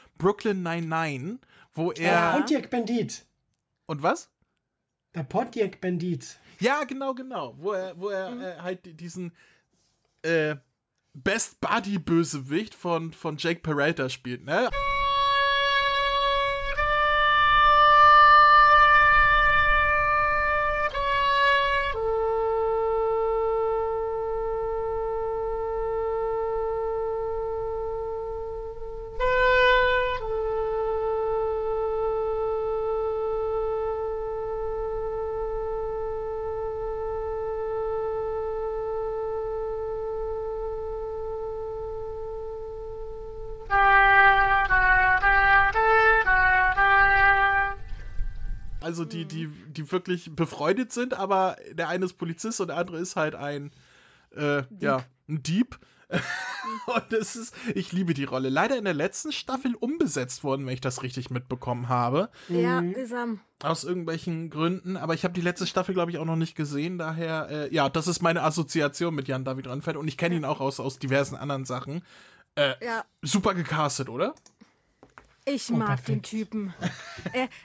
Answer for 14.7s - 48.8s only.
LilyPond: \new Staff \with { instrumentName = "oboe" } { \time 4/4 \tempo 4 = 58 cis''2 d''2~ | d''2 cis''4 a'4~ | a'1~ | a'2 b'4 a'4~ |
a'1~ | a'1~ | a'1 | g'4 fis'8 g'8 a'8 fis'8 g'4 | }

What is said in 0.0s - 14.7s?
Brooklyn 99, wo er. Der Pontiac Bandit. Und was? Der Pontiac Bandit. Ja, genau, genau. Wo er, wo er mhm. äh, halt diesen äh, Best Buddy Bösewicht von von Jake Peralta spielt, ne?